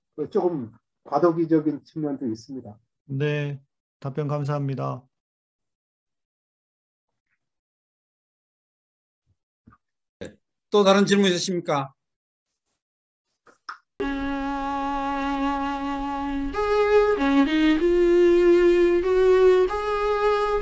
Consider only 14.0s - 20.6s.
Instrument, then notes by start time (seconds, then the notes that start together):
viola
14.00 C#4
16.53 G#4
17.17 C#4
17.46 D#4
17.79 F4
19.03 F#4
19.69 G#4